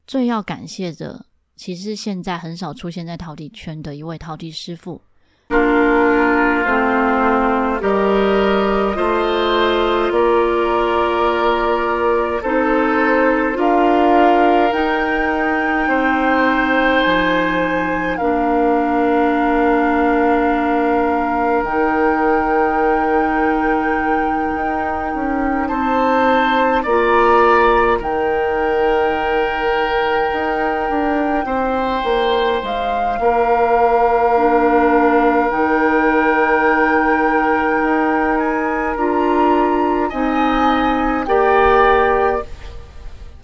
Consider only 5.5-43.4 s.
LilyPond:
<<
  \new Staff \with { instrumentName = "flute" } { \time 4/4 \tempo 4 = 52 ais'4 c''4 dis''2 | d''2 c''4 f''4 | g''2 gis''4 f''4~ | f''2 g''2~ |
g''4. a''4 ais''4 g''8~ | g''2.~ g''8 f''8~ | f''2 g''2~ | g''8 gis''8 ais''4 gis''4 g''4 | }
  \new Staff \with { instrumentName = "oboe" } { \time 4/4 f'2 ais'4 c''4 | ais'2 a'4 ais'4~ | ais'4 c''2 ais'4~ | ais'1~ |
ais'4. c''4 d''4 ais'8~ | ais'2~ ais'8 c''4. | ais'1~ | ais'2 dis''4 d''4 | }
  \new Staff \with { instrumentName = "clarinet" } { \time 4/4 d'4 c'4 g'4 f'4~ | f'2 dis'4 f'4 | dis'2. d'4~ | d'2 dis'2~ |
dis'2~ dis'8 f'4 dis'8~ | dis'1~ | dis'4 d'4 dis'2~ | dis'4 f'4 dis'4 g'4 | }
  \new Staff \with { instrumentName = "bassoon" } { \time 4/4 ais4 a4 g4 a4 | ais2 c'4 d'4 | dis'4 c'4 f4 ais4~ | ais2 dis2~ |
dis8 dis'8 cis'8 c'4 ais4 dis8~ | dis4. dis'8 d'8 c'8 ais8 gis8 | ais2 dis2 | dis'4 d'4 c'4 ais4 | }
>>